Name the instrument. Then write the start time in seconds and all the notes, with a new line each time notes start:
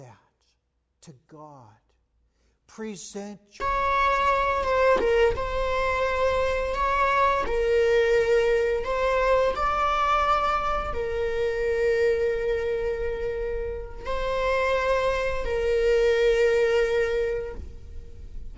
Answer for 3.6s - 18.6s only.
viola
3.60 C#5
4.64 C5
5.00 A#4
5.35 C5
6.74 C#5
7.46 A#4
8.84 C5
9.55 D5
10.93 A#4
14.05 C5
15.44 A#4